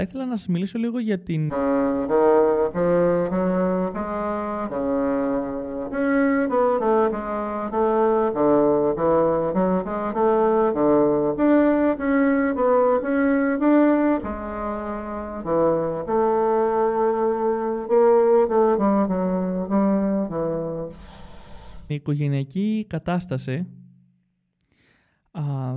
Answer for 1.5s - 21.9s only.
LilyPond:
\new Staff \with { instrumentName = "bassoon" } { \time 4/4 \tempo 4 = 99 cis4 dis4 f4 fis4 | gis4~ gis16 cis2 cis'8.~ | cis'16 b8 a8 gis4 a4 d8.~ | d16 e4 fis8 gis8 a4 d8.~ |
d16 d'4 cis'4 b8. cis'4 | d'4 gis2 e4 | a2. ais4 | a8 g8 fis4 g4 e4 | }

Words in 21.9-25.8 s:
οικογενειακή κατάσταση, α,